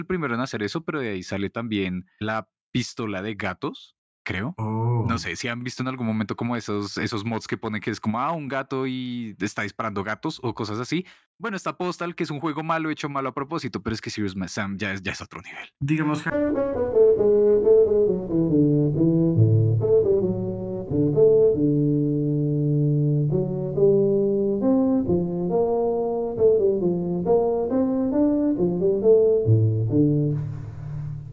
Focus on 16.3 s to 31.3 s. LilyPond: \new Staff \with { instrumentName = "tuba" } { \time 4/4 \tempo 4 = 137 d'8 cis'8 b8 a8 gis4 a8 gis8 | fis8 e8 d4 e4 a,4 | a8 g8 fis4. d8 a4 | d1 |
fis4 g2 c'4 | f4 ais2 a8 g8 | f4 ais4 c'4 d'4 | f8 g8 a4 a,4 d4 | }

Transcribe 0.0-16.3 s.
el primero en hacer eso, pero de ahí sale también la pistola de gatos, creo. Oh. No sé si han visto en algún momento como esos, esos mods que ponen que es como, ah, un gato y está disparando gatos o cosas así. Bueno, está Postal, que es un juego malo hecho malo a propósito, pero es que Serious Sam ya es, ya es otro nivel. Digamos que